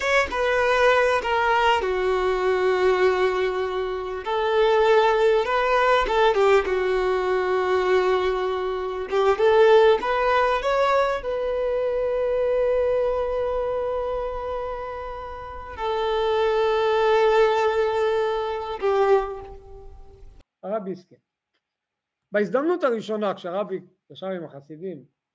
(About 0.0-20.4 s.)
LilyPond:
\new Staff \with { instrumentName = "violin" } { \time 4/4 \tempo 4 = 99 cis''8 b'4. ais'4 fis'4~ | fis'2. a'4~ | a'4 b'4 a'8 g'8 fis'4~ | fis'2. g'8 a'8~ |
a'8 b'4 cis''4 b'4.~ | b'1~ | b'2 a'2~ | a'2. g'4 | }